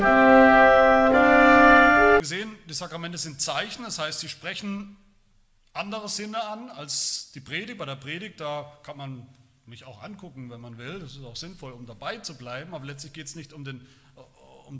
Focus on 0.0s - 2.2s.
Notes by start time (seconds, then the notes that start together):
0.00 C4 G4 E5
1.12 D4 D5 F5
1.97 G#4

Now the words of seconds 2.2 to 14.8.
gesehen, die Sakramente sind Zeichen, das heißt, sie sprechen andere Sinne an als die Predigt. Bei der Predigt, da kann man mich auch angucken, wenn man will. Das ist auch sinnvoll, um dabei zu bleiben. Aber letztlich geht es nicht um den, um